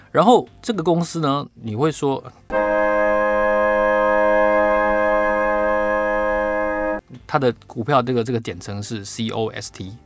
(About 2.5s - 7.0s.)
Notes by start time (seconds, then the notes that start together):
2.50 G#3 D#4 C5 G#5